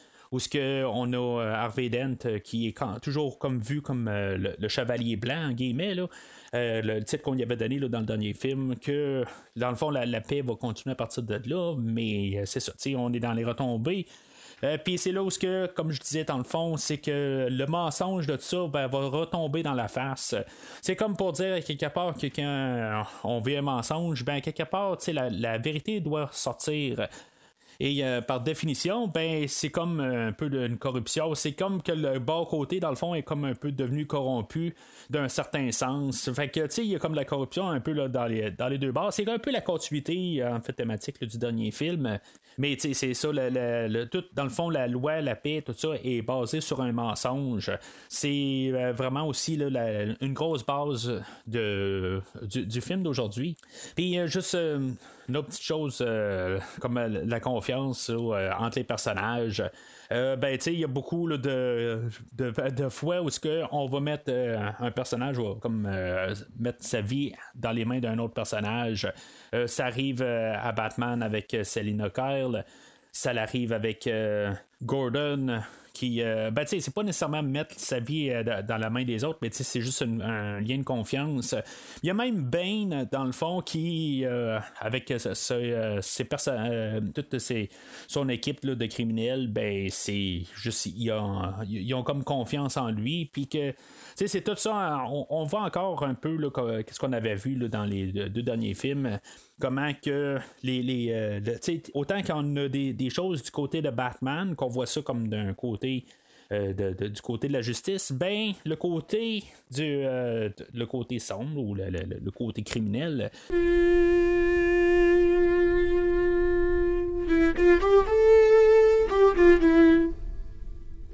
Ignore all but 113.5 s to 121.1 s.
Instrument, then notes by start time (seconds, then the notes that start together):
viola
113.50 F4
117.27 E4
117.56 F4
117.80 G4
118.06 A4
119.09 G4
119.35 F4
119.60 E4